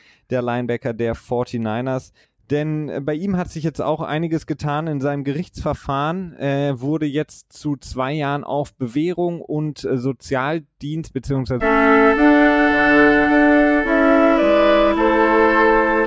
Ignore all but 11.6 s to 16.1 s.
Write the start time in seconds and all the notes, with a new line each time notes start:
11.60 A3 C#4 A4 E5
12.16 D4 F#5
12.71 D3
13.29 D4
13.83 C#4 E4 E5
14.36 G#3 B4 D5
14.95 A3 A4 C5